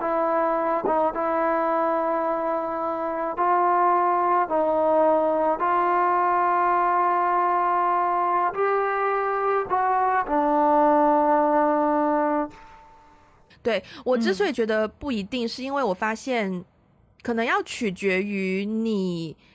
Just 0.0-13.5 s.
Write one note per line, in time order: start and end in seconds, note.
0.00 0.84 E4
0.86 1.13 D#4
1.13 3.36 E4
3.36 4.48 F4
4.48 5.59 D#4
5.59 8.53 F4
8.54 9.66 G4
9.69 10.25 F#4
10.26 12.50 D4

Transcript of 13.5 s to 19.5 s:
对我之所以觉得不一定，是因为我发现可能要取决于你